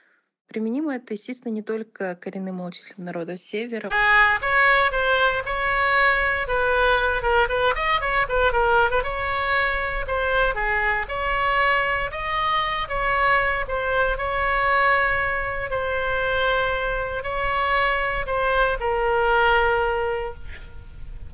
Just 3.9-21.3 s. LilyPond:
\new Staff \with { instrumentName = "oboe" } { \time 4/4 \tempo 4 = 117 gis'4 cis''4 c''4 cis''4~ | cis''4 b'4. ais'8 b'8 dis''8 | cis''8 b'8 ais'8. b'16 cis''2 | c''4 gis'4 cis''2 |
dis''4. cis''4. c''4 | cis''2. c''4~ | c''2 cis''2 | c''4 ais'2. | }